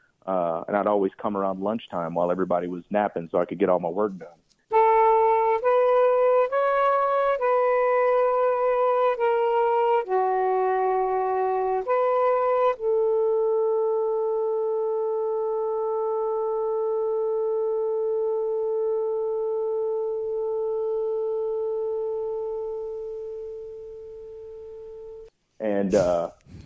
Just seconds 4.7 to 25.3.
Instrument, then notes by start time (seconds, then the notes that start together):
saxophone
4.71 A4
5.61 B4
6.49 C#5
7.38 B4
9.17 A#4
10.04 F#4
11.85 B4
12.76 A4